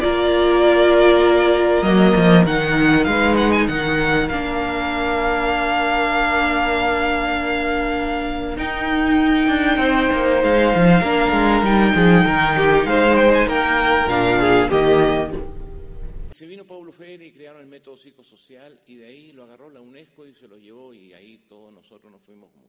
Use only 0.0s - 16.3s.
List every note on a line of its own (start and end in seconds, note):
0.00 1.82 A#3
0.00 1.84 F4
0.00 3.09 A#4
0.00 1.83 D5
1.82 2.12 F#3
1.82 2.46 A#3
1.82 2.44 D#5
2.16 2.45 F3
2.45 3.06 D#3
2.45 4.30 D#4
2.45 3.04 F#5
3.04 3.67 G#3
3.04 3.69 B4
3.04 3.34 F5
3.36 3.51 F#5
3.51 3.67 G#5
3.67 4.29 D#3
3.67 9.81 A#4
3.67 4.28 F#5
4.28 8.57 A#3
4.28 8.56 D4
4.28 8.57 F5
8.56 11.01 D#4
8.56 9.47 D#4
8.56 10.42 G5
9.47 9.77 D4
9.77 10.08 C4
9.77 11.00 C5
10.12 10.43 A#3
10.43 10.74 G#3
10.43 11.64 F5
10.75 11.01 F3
11.00 11.32 A#3
11.00 11.63 D4
11.00 11.92 A#4
11.32 11.61 G#3
11.61 11.92 G3
11.61 14.08 D#4
11.61 12.85 G5
11.95 12.25 F3
11.95 12.25 G#4
12.25 12.85 D#3
12.25 12.55 A#4
12.56 12.87 G4
12.85 13.46 G#3
12.85 13.47 C5
12.85 13.16 F5
13.16 13.31 G5
13.33 13.48 G#5
13.47 14.07 A#3
13.47 14.39 A#4
13.47 14.08 G5
14.07 14.68 A#2
14.07 14.70 D4
14.07 14.70 F5
14.39 14.69 G#4
14.69 15.32 D#3
14.69 15.31 A#3
14.69 15.30 G4
14.69 15.32 D#5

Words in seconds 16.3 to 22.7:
se vino Paulo Freire y crearon el método psicosocial y de ahí lo agarró la UNESCO y se lo llevó y ahí todos nosotros nos fuimos como